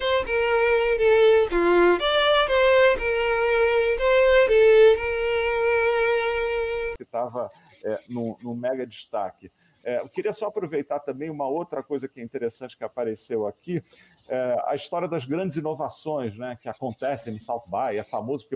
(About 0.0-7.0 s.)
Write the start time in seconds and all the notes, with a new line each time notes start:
0.00 C5
0.25 A#4
0.98 A4
1.51 F4
1.99 D5
2.47 C5
2.98 A#4
3.98 C5
4.47 A4
4.96 A#4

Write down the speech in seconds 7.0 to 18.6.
que estava é, no, no mega destaque. É, eu queria só aproveitar também uma outra coisa que é interessante que apareceu aqui, é, a história das grandes inovações né, que acontecem no South By, é famoso porque